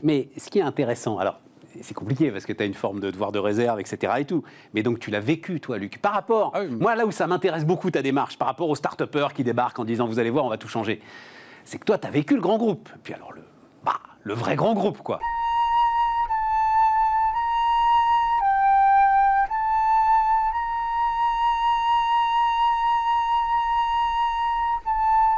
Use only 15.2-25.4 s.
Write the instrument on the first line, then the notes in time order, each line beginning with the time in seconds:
flute
15.20 A#5
16.28 A5
17.33 A#5
18.40 G5
19.48 A5
20.52 A#5
24.85 A5